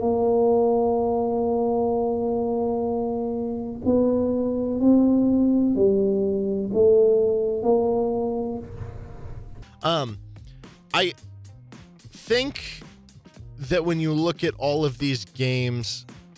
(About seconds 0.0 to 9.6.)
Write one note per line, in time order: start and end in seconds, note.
0.00 3.81 A#3
3.84 4.80 B3
4.80 5.75 C4
5.75 6.70 G3
6.73 7.62 A3
7.62 8.58 A#3